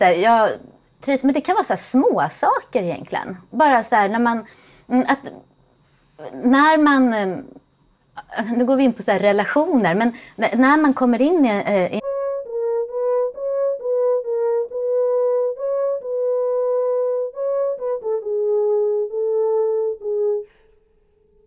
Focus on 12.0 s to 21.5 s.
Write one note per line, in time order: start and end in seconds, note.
12.00 12.44 C#5
12.45 12.88 A#4
12.88 13.33 B4
13.34 13.78 C#5
13.79 14.24 B4
14.24 14.68 A#4
14.70 15.56 B4
15.56 16.01 C#5
16.01 17.33 B4
17.33 17.78 C#5
17.78 18.00 B4
18.02 18.21 A4
18.21 19.09 G#4
19.09 19.98 A4
20.00 20.45 G#4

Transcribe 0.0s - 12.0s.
Jag trivs, men det kan vara så små saker egentligen. Bara så här när man... mm, Att, när man... eh, Nu går vi in på så relationer, men när man kommer in i, eh, i